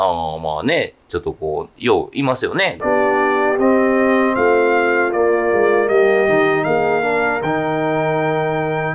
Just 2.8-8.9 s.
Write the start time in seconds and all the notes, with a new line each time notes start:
2.80 B3 D4 G4 D5
3.58 C4 D#5
4.34 A3 F4 F5
5.12 A#3 D5
5.52 G#3
5.87 G3 G4 D#5
6.28 D#3 D#4
6.63 A#3 G#4 F5
7.02 D4 A#4
7.42 D#3 D#4 G5